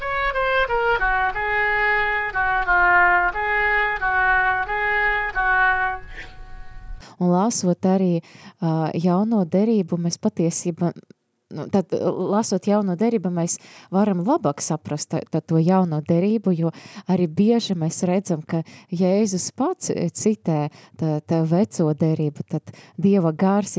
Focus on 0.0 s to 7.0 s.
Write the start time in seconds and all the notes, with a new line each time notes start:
0.00 C#5
0.33 C5
0.68 A#4
0.99 F#4
1.34 G#4
2.33 F#4
2.65 F4
3.33 G#4
4.00 F#4
4.66 G#4
5.34 F#4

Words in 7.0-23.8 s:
un lasot arī jauno derību, mēs patiesībā, nu, tad lasot jauno derību, mēs varam labāk saprast tā, to jauno derību, jo arī bieži mēs redzam, ka Jēzus pats citē tā, tā veco derību, tad Dieva gars